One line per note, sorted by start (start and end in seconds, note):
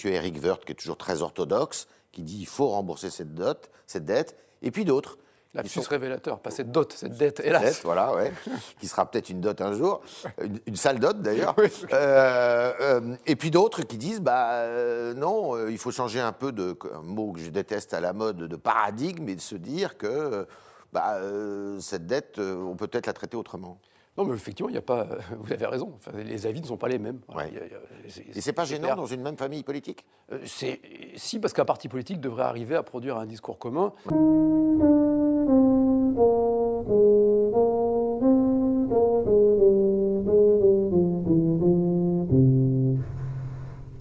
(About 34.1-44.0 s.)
34.10 34.78 D#4
34.80 35.46 D4
35.46 36.14 C4
36.16 36.85 A#3
36.88 37.52 G#3
37.52 38.20 A#3
38.20 38.88 C4
38.90 39.24 A#3
39.25 39.57 G#3
39.57 40.25 G3
40.26 40.59 G#3
40.59 40.91 G3
40.91 41.25 F3
41.25 41.59 E3
41.60 42.28 F3
42.30 42.98 C3